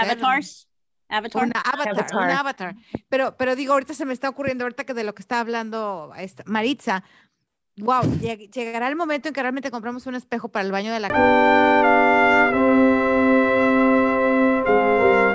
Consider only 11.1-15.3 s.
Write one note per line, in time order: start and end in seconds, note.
11.10 12.53 B3
11.10 12.51 D4
11.10 14.64 G4
11.10 11.83 G5
11.83 12.52 F5
12.52 15.34 C4
12.52 14.65 C4
12.52 14.64 E5
14.64 15.00 G#3
14.64 14.98 G#4
14.64 15.35 F5
14.98 15.35 G3
14.98 15.33 A#4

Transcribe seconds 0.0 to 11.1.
Avatars. Avatar. Una avatar, Avatar. un avatar. Pero, pero digo, ahorita se me está ocurriendo, ahorita que de lo que está hablando esta Maritza, wow, llegará el momento en que realmente compramos un espejo para el baño de la